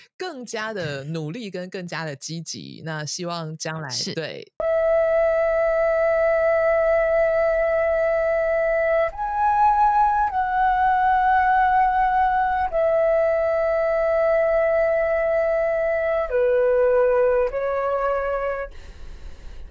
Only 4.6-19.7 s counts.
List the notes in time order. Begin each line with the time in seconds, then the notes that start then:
4.60 E5
9.12 G#5
10.29 F#5
12.70 E5
16.29 B4
17.50 C#5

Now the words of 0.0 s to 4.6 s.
更加的努力跟更加的积极。那希望将来对。